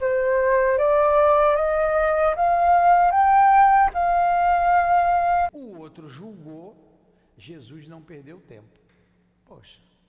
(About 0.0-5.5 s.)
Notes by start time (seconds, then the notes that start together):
0.00 C5
0.78 D5
1.55 D#5
2.35 F5
3.11 G5
3.93 F5